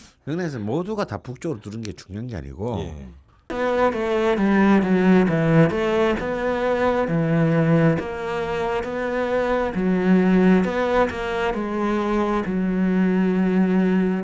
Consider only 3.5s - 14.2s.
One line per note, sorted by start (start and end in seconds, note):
3.50 3.92 B3
3.92 4.37 A3
4.37 4.82 G3
4.82 5.27 F#3
5.28 5.70 E3
5.70 6.15 A3
6.19 7.08 B3
7.08 7.97 E3
7.99 8.83 A#3
8.83 9.73 B3
9.74 10.64 F#3
10.64 11.09 B3
11.10 11.54 A#3
11.54 12.43 G#3
12.45 14.23 F#3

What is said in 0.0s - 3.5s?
영내에서 모두가 다 북쪽으로 두는 게 중요한 게 아니고 예.